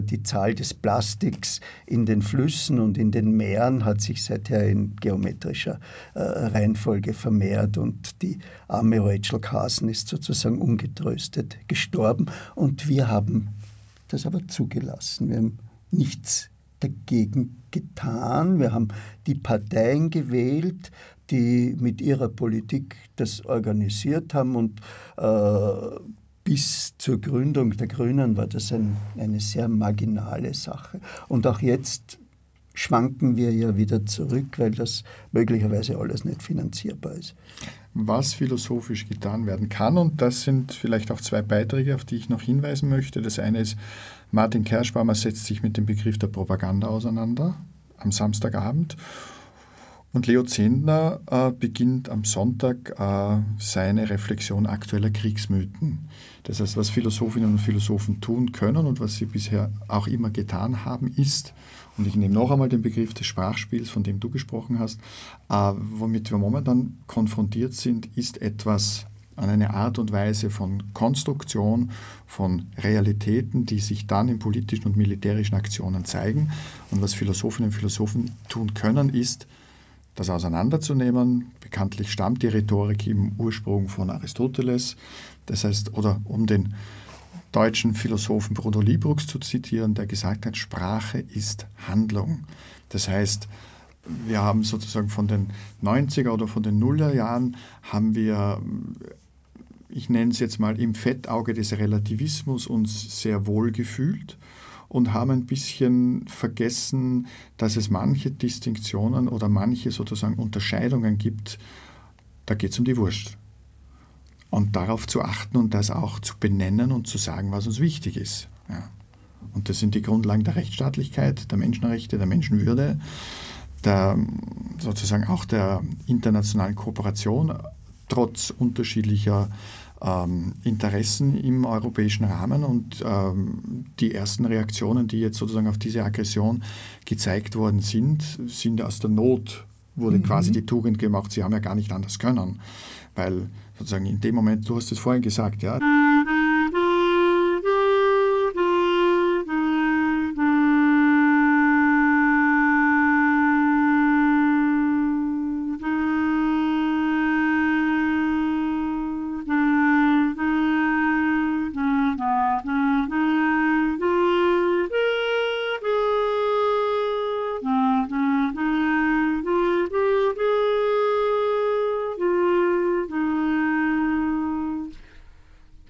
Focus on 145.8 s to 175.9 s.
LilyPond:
\new Staff \with { instrumentName = "clarinet" } { \time 4/4 \tempo 4 = 66 d'8 dis'8 f'4 g'4 f'4 | dis'4 d'2.~ | d'2. dis'4~ | dis'2. d'4 |
dis'4. cis'8 b8 cis'8 dis'4 | f'4 ais'4 gis'2 | c'8 cis'8 dis'4 f'8 g'8 gis'4~ | gis'4 f'4 dis'2 | }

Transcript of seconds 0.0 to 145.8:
die Zahl des Plastiks in den Flüssen und in den Meeren hat sich seither in geometrischer äh, Reihenfolge vermehrt und die arme Rachel Carson ist sozusagen ungetröstet gestorben und wir haben das aber zugelassen. Wir haben nichts dagegen getan. Wir haben die Parteien gewählt, die mit ihrer Politik das organisiert haben und äh, bis zur Gründung der Grünen war das ein, eine sehr marginale Sache. Und auch jetzt schwanken wir ja wieder zurück, weil das möglicherweise alles nicht finanzierbar ist. Was philosophisch getan werden kann, und das sind vielleicht auch zwei Beiträge, auf die ich noch hinweisen möchte. Das eine ist, Martin Kerschbaumer setzt sich mit dem Begriff der Propaganda auseinander am Samstagabend und Leo Zehntner äh, beginnt am Sonntag äh, seine Reflexion aktueller Kriegsmythen. Das heißt, was Philosophinnen und Philosophen tun können und was sie bisher auch immer getan haben, ist, und ich nehme noch einmal den Begriff des Sprachspiels, von dem du gesprochen hast, äh, womit wir momentan konfrontiert sind, ist etwas an eine Art und Weise von Konstruktion, von Realitäten, die sich dann in politischen und militärischen Aktionen zeigen. Und was Philosophinnen und Philosophen tun können, ist, das auseinanderzunehmen. Bekanntlich stammt die Rhetorik im Ursprung von Aristoteles. Das heißt, oder um den deutschen Philosophen Bruno Liebrux zu zitieren, der gesagt hat, Sprache ist Handlung. Das heißt, wir haben sozusagen von den 90er oder von den Nullerjahren haben wir, ich nenne es jetzt mal im Fettauge des Relativismus uns sehr wohl gefühlt und haben ein bisschen vergessen, dass es manche Distinktionen oder manche sozusagen Unterscheidungen gibt. Da geht es um die Wurst. Und darauf zu achten und das auch zu benennen und zu sagen, was uns wichtig ist. Ja. Und das sind die Grundlagen der Rechtsstaatlichkeit, der Menschenrechte, der Menschenwürde. der, sozusagen auch der internationalen Kooperation, trotz unterschiedlicher ähm, Interessen im europäischen Rahmen. Und ähm, die ersten Reaktionen, die jetzt sozusagen auf diese Aggression gezeigt worden sind, sind aus der Not, wurde mhm. quasi die Tugend gemacht. Sie haben ja gar nicht anders können. Weil sozusagen in dem Moment, du hast es vorhin gesagt, ja,